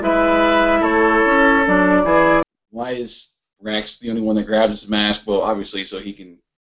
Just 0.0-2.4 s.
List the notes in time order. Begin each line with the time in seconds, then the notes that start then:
0.00 G#3 E4 B4 E5
0.80 A3 A4 C#5
1.26 C#4
1.65 F#3 D4 D5
2.04 E3 E4 G#4